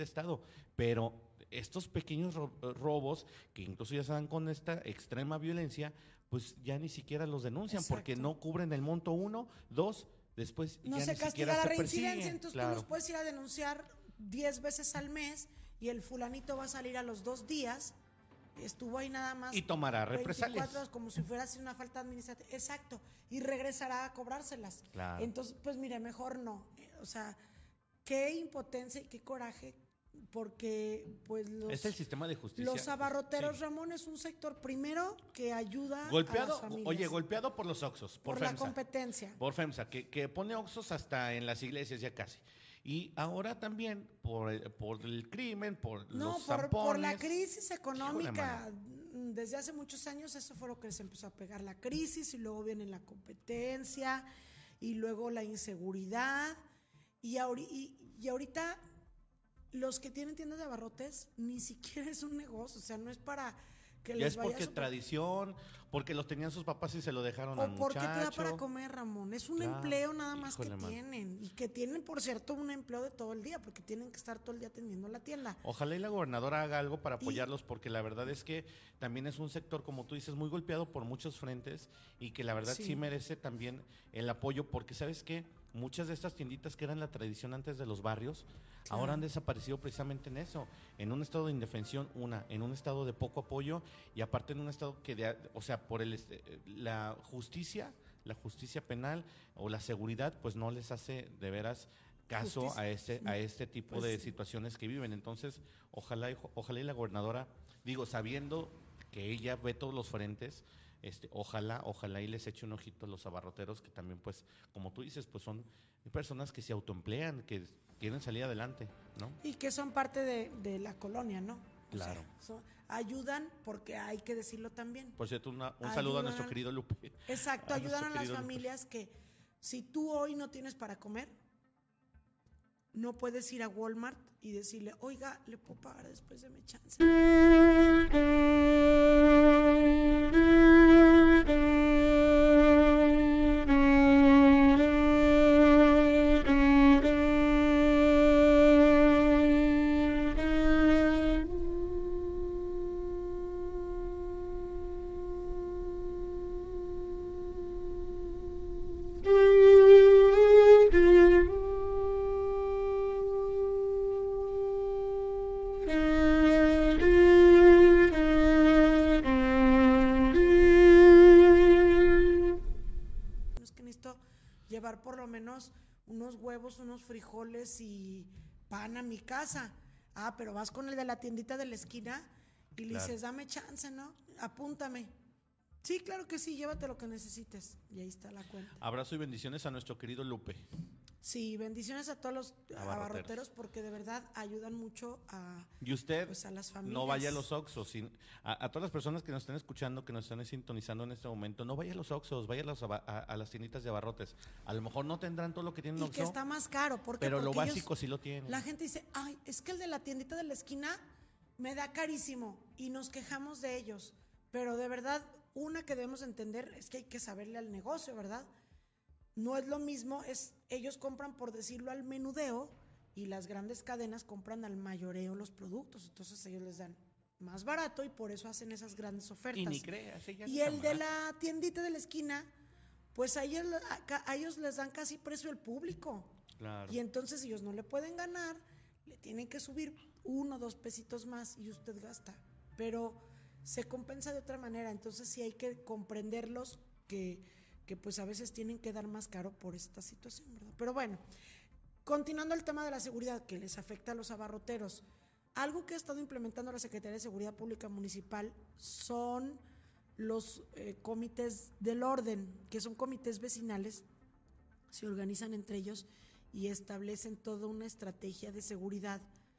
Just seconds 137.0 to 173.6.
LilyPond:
\new Staff \with { instrumentName = "viola" } { \time 4/4 \tempo 4 = 54 e'4 d'2 e'4 | d'2 cis'4 d'4~ | d'8 cis'8 d'2. | dis'4 f'2.~ |
f'1 | g'4 gis'8 f'8 g'2~ | g'2 dis'4 f'4 | dis'4 c'4 f'2 | }